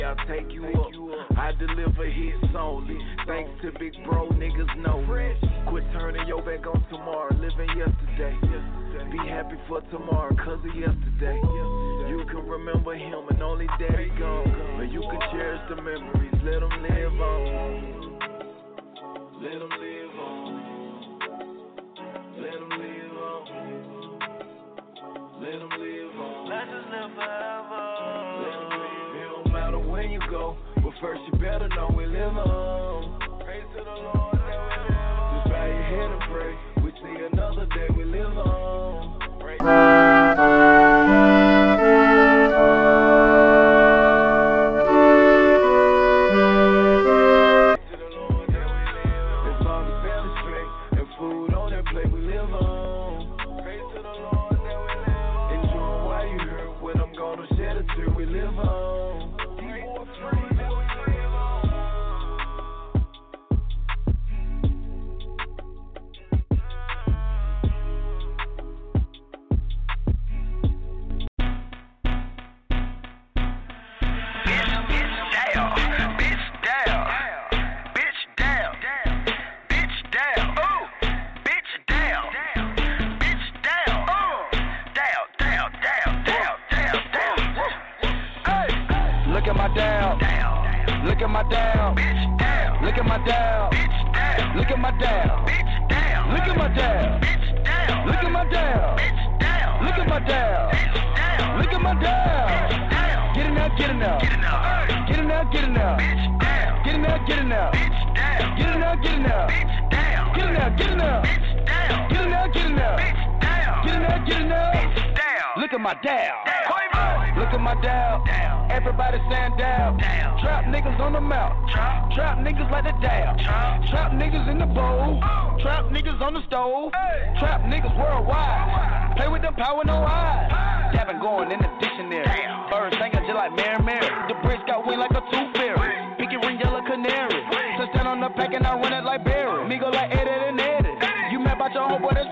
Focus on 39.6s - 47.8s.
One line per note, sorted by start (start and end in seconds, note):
39.60 40.32 E3
39.60 40.34 C#4
39.60 40.35 G4
39.60 40.35 E5
40.35 41.05 D3
40.35 41.79 D4
40.35 41.05 F#4
40.35 41.07 F#5
41.05 41.78 G3
41.05 41.76 B4
41.05 42.15 E5
41.76 42.52 A3
41.76 42.51 C#4
41.76 42.49 A4
42.15 47.03 D5
42.49 44.88 D3
42.49 44.84 A3
42.49 44.84 F#4
44.84 45.60 D4
44.84 46.29 F#4
44.84 45.58 A4
45.60 46.28 B3
45.60 47.04 B4
46.28 47.00 G3
46.28 47.75 G4
47.03 47.75 C4
47.03 47.75 C5
47.03 47.75 D#5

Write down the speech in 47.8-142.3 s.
to the Lord food on their plate, we live on. Pray to the Lord that we live on. Enjoy while you hurt when I'm gonna shed a tear. We live on. On the stove. Trap niggas worldwide. Play with the power, no eyes. Dabbing going in the dictionary. Birds singing just like Mary Mary. The bridge got wind like a tooth fairy. Pinky ring, yellow canary. Touchdown on the pack and I run it like Barry. Me go like Eddie and Eddie. You mad about your homeboy that's